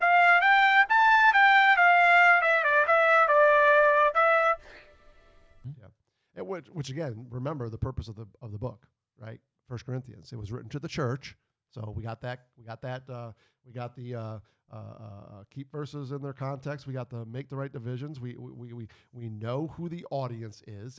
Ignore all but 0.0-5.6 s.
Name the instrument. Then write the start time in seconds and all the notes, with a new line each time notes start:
trumpet
0.00 F5
0.41 G5
0.89 A5
1.33 G5
1.76 F5
2.41 E5
2.64 D5
2.87 E5
3.28 D5
4.14 E5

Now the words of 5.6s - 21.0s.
Mm-hmm. Yeah which, which again, remember the purpose of the of the book, right? First Corinthians. It was written to the church So we got that. We got that. Uh, we got the uh, uh, uh, keep verses in their context. We got the make the right divisions. We we we we know who the audience is.